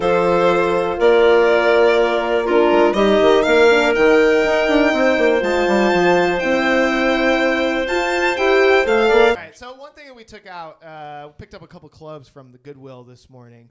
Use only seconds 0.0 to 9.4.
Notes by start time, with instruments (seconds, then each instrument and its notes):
0.00 bassoon F3, horn F4, clarinet A4, violin C5
0.98 bassoon A#3, clarinet A#4, violin D5
2.45 horn D4, clarinet F4, violin A#4
2.72 bassoon G#3
2.93 bassoon G3, horn D#4, clarinet G4, violin D#5
3.21 bassoon D#3
3.42 bassoon A#3, clarinet A#4, violin F5
3.70 horn D4
3.94 bassoon D#3, horn D#4, violin G5
4.45 bassoon D#4
4.68 bassoon D4
4.93 bassoon C4, clarinet C5
5.17 bassoon A#3
5.40 bassoon G#3, horn F4, violin A5
5.67 bassoon G3
5.93 bassoon F3
6.39 bassoon C4, horn E4, violin G5
7.87 bassoon F4, horn F4, violin A5
8.36 bassoon E4, horn G4, violin G5
8.85 bassoon A3, horn A4, violin F5
9.07 bassoon A#3, clarinet D5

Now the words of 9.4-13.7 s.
All right. So one thing that we took out, uh, we picked up a couple clubs from the Goodwill this morning.